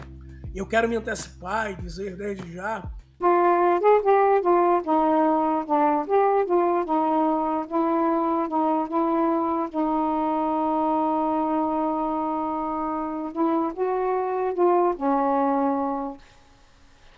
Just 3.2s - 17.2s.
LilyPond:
\new Staff \with { instrumentName = "saxophone" } { \time 4/4 \tempo 4 = 148 f'4. gis'8 g'4 f'4 | dis'2 d'4 g'4 | f'4 dis'2 e'4~ | e'4 dis'4 e'2 |
dis'1~ | dis'1~ | dis'4 e'4 fis'2 | f'4 cis'2. | }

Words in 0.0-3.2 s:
Eu quero me antecipar e dizer desde já